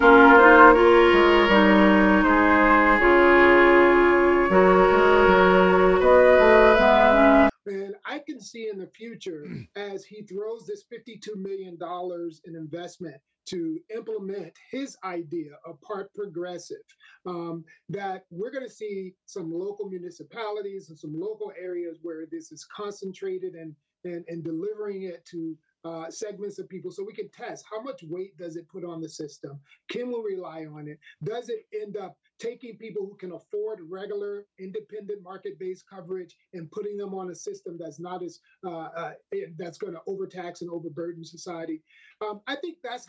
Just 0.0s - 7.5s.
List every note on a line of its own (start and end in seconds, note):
0.00 1.12 A#3
0.00 0.37 C#4
0.00 0.74 F4
0.00 0.37 A#4
0.37 0.74 D#4
0.37 0.73 C5
0.73 1.49 F4
0.73 2.24 A#4
0.73 2.23 C#5
1.12 1.48 G#3
1.48 2.23 G3
1.48 2.99 D#4
2.23 2.98 G#3
2.23 4.50 G#4
2.23 2.98 C5
2.99 4.49 C#3
2.99 4.49 F4
2.99 6.00 C#5
4.49 4.87 F#3
4.49 6.74 F#4
4.49 5.99 A#4
4.91 5.26 G#3
5.26 6.00 F#3
5.99 6.38 B3
5.99 7.49 B4
5.99 6.74 D#5
6.38 6.76 A3
6.74 7.50 G#3
6.74 7.12 B3
6.74 7.49 E5
7.12 7.50 C#4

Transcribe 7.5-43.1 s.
And I can see in the future as he throws this $52 million in investment to implement his idea of part progressive, um, that we're going to see some local municipalities and some local areas where this is concentrated and and, and delivering it to uh, segments of people so we can test how much weight does it put on the system? Can we rely on it? Does it end up taking people who can afford regular independent market-based coverage and putting them on a system that's not as uh, uh, that's going to overtax and overburden society? Um, i think that's